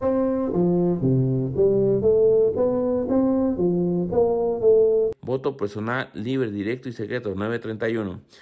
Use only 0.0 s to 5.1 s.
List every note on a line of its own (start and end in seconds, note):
0.01 0.52 C4
0.52 1.01 F3
1.01 1.52 C3
1.55 2.01 G3
2.01 2.53 A3
2.56 3.07 B3
3.08 3.57 C4
3.57 4.08 F3
4.11 4.60 A#3
4.60 5.12 A3